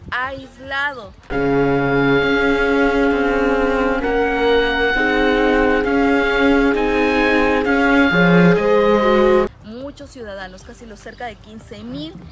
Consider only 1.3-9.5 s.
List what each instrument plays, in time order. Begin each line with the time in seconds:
1.30 cello C#3, viola C#4, horn G#4, oboe F5
2.22 cello C#4
3.11 cello C4
4.00 cello A#3, horn A#4, oboe F#5
4.94 cello C4, viola D#4, horn G#4
5.84 viola C#4, cello C#4, oboe F5
6.73 cello C4, viola D#4, oboe G#5
7.65 viola C#4, cello C#4, oboe F5
8.10 cello F3, viola G#4, horn C#5
8.55 cello G#3, horn C5, oboe D#5
9.01 viola F#4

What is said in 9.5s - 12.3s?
Muchos ciudadanos, casi los cerca de 15 mil